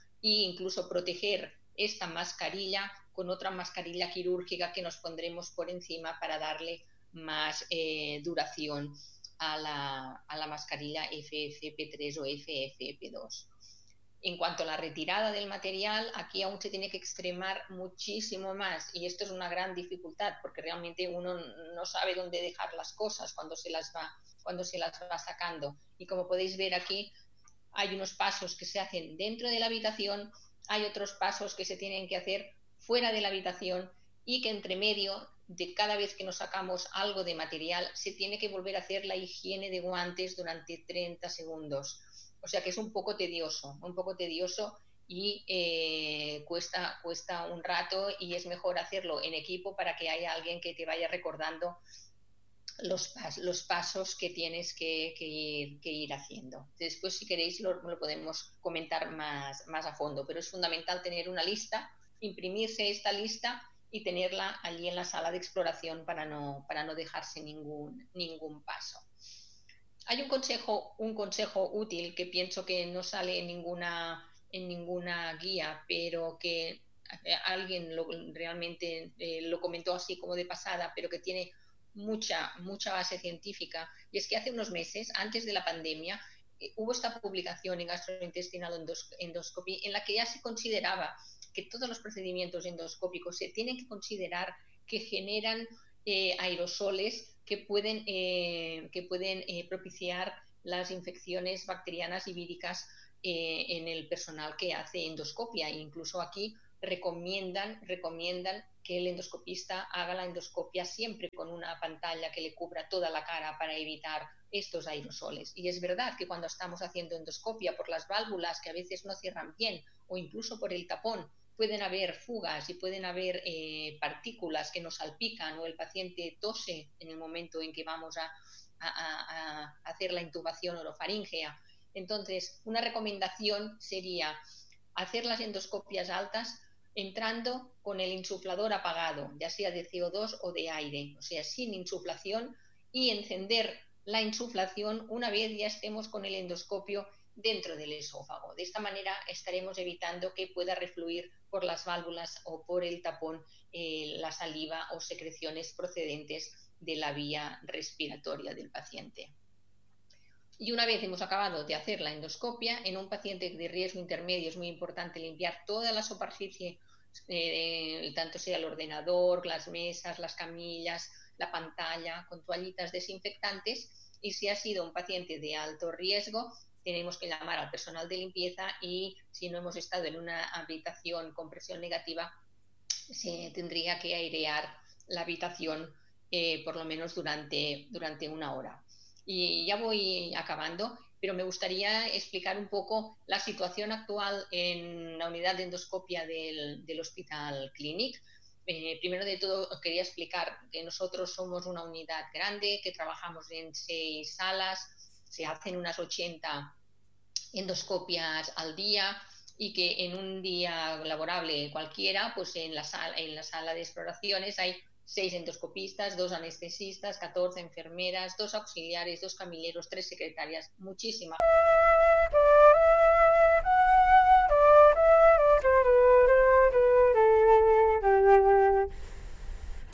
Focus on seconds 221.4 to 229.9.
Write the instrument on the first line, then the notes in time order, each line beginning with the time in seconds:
flute
221.40 E5
222.32 D5
222.73 E5
223.63 F#5
224.49 D5
224.95 E5
225.37 D5
225.63 C5
225.84 B4
226.27 C5
226.72 B4
227.14 A4
228.01 G4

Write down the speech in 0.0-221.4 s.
e incluso proteger esta mascarilla con otra mascarilla quirúrgica que nos pondremos por encima para darle más eh, duración a la, a la, mascarilla FFP3 o FFP2. En cuanto a la retirada del material, aquí aún se tiene que extremar muchísimo más y esto es una gran dificultad porque realmente uno no sabe dónde dejar las cosas cuando se las va, cuando se las va sacando. Y como podéis ver aquí, hay unos pasos que se hacen dentro de la habitación hay otros pasos que se tienen que hacer fuera de la habitación y que entre medio de cada vez que nos sacamos algo de material se tiene que volver a hacer la higiene de guantes durante 30 segundos. O sea que es un poco tedioso, un poco tedioso y eh, cuesta, cuesta un rato y es mejor hacerlo en equipo para que haya alguien que te vaya recordando los, los pasos que tienes que, ir, haciendo. Después, si queréis, lo, podemos comentar más, más a fondo, pero es fundamental tener una lista, imprimirse esta lista y tenerla allí en la sala de exploración para no, para no dejarse ningún, ningún paso. Hay un consejo, un consejo útil que pienso que no sale en ninguna, en ninguna guía, pero que eh, alguien realmente eh, lo comentó así como de pasada, pero que tiene mucha, mucha base científica. Y es que hace unos meses, antes de la pandemia, eh, hubo esta publicación en gastrointestinal endoscopy en la que ya se consideraba que todos los procedimientos endoscópicos se tienen que considerar que generan eh, aerosoles que pueden, eh, que pueden propiciar las infecciones bacterianas y víricas en el personal que hace endoscopia. Incluso aquí recomiendan, recomiendan que el endoscopista haga la endoscopia siempre con una pantalla que le cubra toda la cara para evitar estos aerosoles. Y es verdad que cuando estamos haciendo endoscopia por las válvulas que a veces no cierran bien o incluso por el tapón, pueden haber fugas y pueden haber eh, partículas que nos salpican o el paciente tose en el momento en que vamos a, a hacer la intubación orofaringea. Entonces, una recomendación sería hacer las endoscopias altas entrando con el insuflador apagado, ya sea de CO2 o de aire, o sea, sin insuflación y encender la insuflación una vez ya estemos con el endoscopio dentro del esófago. De esta manera estaremos evitando que pueda refluir por las válvulas o por el tapón eh, la saliva o secreciones procedentes de la vía respiratoria del paciente. Y una vez hemos acabado de hacer la endoscopia, en un paciente de riesgo intermedio es muy importante limpiar toda la superficie, eh, tanto sea el ordenador, las mesas, las camillas, la pantalla, con toallitas desinfectantes. Y si ha sido un paciente de alto riesgo, tenemos que llamar al personal de limpieza y si no hemos estado en una habitación con presión negativa, se tendría que airear la habitación eh, por lo menos durante, durante una hora. Y ya voy acabando, pero me gustaría explicar un poco la situación actual en la unidad de endoscopia del, Hospital Clinic. Eh, primero de todo, quería explicar que nosotros somos una unidad grande, que trabajamos en seis salas, se hacen unas 80 endoscopias al día y que en un día laborable cualquiera, pues en la sala, en la sala de exploraciones hay seis endoscopistas, dos anestesistas, 14 enfermeras, dos auxiliares, dos camilleros, tres secretarias, muchísima